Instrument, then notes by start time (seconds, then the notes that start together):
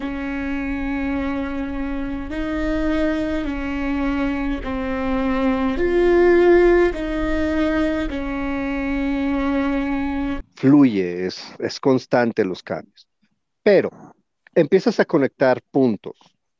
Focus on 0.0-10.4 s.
viola
0.00 C#4
2.30 D#4
3.45 C#4
4.63 C4
5.77 F4
6.93 D#4
8.09 C#4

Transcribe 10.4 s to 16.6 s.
fluye, es, es constante los cambios. Pero empiezas a conectar puntos.